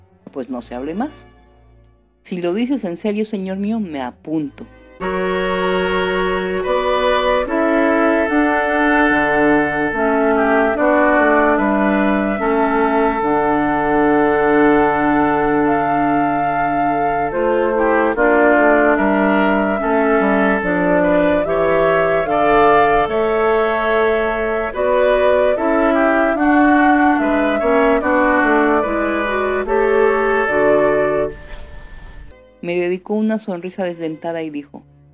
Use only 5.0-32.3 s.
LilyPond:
<<
  \new Staff \with { instrumentName = "flute" } { \time 4/4 \tempo 4 = 73 cis''2 d''4 e''4 | fis''2 e''4 d''4 | e''2 fis''2~ | fis''4 f''2 c''4 |
d''4 e''2 d''4 | e''4 f''4 e''2 | d''4 e''4 fis''4 e''4 | d''2 cis''4 d''4 | }
  \new Staff \with { instrumentName = "oboe" } { \time 4/4 ais'2 b'4 a'4~ | a'2~ a'8 g'8 fis'4 | b'4 a'2.~ | a'2.~ a'8 g'8 |
f'4 ais'4 a'4. b'8 | cis''4 d''4 cis''2 | b'4 a'8 g'8 fis'4 b'8 cis''8 | fis'4 b'4 a'2 | }
  \new Staff \with { instrumentName = "clarinet" } { \time 4/4 fis'2. e'4 | d'2 cis'4 d'4~ | d'4 cis'4 d'2~ | d'2. f'8 e'8 |
d'2 cis'4 d'4 | g'4 a'2. | fis'4 e'4 d'4. cis'8 | d'4 e'8 fis'8 g'4 fis'4 | }
  \new Staff \with { instrumentName = "bassoon" } { \time 4/4 fis2 b4 cis'4 | d'4 d4 a4 b8 a8 | g4 a4 d2~ | d2. a4 |
ais8 a8 g4 a8 g8 f4 | e4 d4 a2 | b4 cis'4 d'4 gis8 ais8 | b8 a8 gis4 a4 d4 | }
>>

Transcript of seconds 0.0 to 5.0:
pues no se hable más. Si lo dices en serio, señor mío, me apunto.